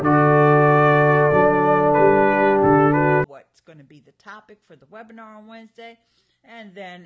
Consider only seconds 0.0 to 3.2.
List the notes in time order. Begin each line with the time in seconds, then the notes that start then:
0.00 D3 F#4 A4 D5
1.31 F#3 D4
1.93 G3 B4
2.29 G4
2.62 D3 A4
2.92 F#4 B4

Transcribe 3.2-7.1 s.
what's going to be the topic for the webinar on Wednesday. And then